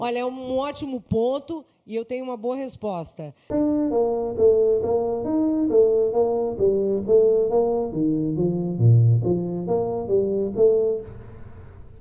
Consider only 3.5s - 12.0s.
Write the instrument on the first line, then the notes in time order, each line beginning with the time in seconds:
tuba
3.50 D4
3.91 A#3
4.37 A3
4.83 A#3
5.24 D#4
5.70 A3
6.12 A#3
6.58 G3
7.06 A3
7.50 A#3
7.92 D#3
8.36 F3
8.78 A#2
9.24 F3
9.67 A#3
10.08 G3
10.56 A3